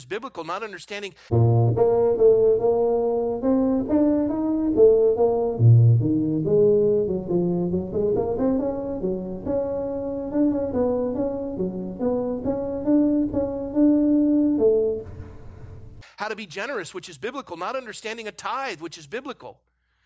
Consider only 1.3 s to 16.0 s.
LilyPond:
\new Staff \with { instrumentName = "tuba" } { \time 4/4 \tempo 4 = 140 ais,4 ais4 a4 ais4~ | ais4 c'4 d'4 dis'4 | a4 ais4 ais,4 dis4 | gis4. fis8 f4 fis8 gis8 |
ais8 c'8 cis'4 fis4 cis'4~ | cis'4 d'8 cis'8 b4 cis'4 | fis4 b4 cis'4 d'4 | cis'4 d'2 a4 | }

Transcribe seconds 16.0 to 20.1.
how to be generous, which is biblical, not understanding a tithe, which is biblical.